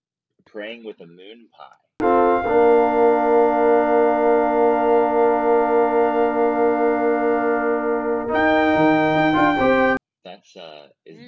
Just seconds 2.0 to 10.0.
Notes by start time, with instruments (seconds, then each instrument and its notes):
2.00 trombone C4, tuba F4, horn A4, trumpet F5
2.45 tuba A#3, trombone D4, horn A#4
8.28 trombone D#4, tuba D#4, trumpet G5
8.74 tuba D#3
9.15 tuba D#4
9.33 tuba D4, trombone F4
9.57 tuba C4, trombone G4, horn C5